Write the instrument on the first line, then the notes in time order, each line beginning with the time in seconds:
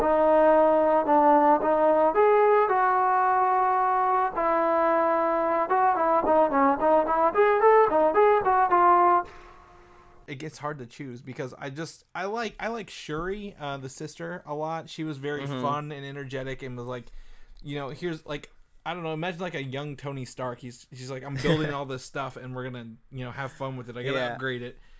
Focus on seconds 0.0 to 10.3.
trombone
0.00 D#4
1.05 D4
1.61 D#4
2.14 G#4
2.69 F#4
4.35 E4
5.69 F#4
5.96 E4
6.26 D#4
6.50 C#4
6.80 D#4
7.06 E4
7.34 G#4
7.60 A4
7.90 D#4
8.13 G#4
8.44 F#4
8.70 F4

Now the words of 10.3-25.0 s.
It gets hard to choose because I just I like I like Shuri, uh, the sister, a lot. She was very fun and energetic and was like, you know, here's like I don't know. Imagine like a young Tony Stark. He's she's like I'm building all this stuff and we're gonna you know have fun with it. I gotta Yeah. upgrade it.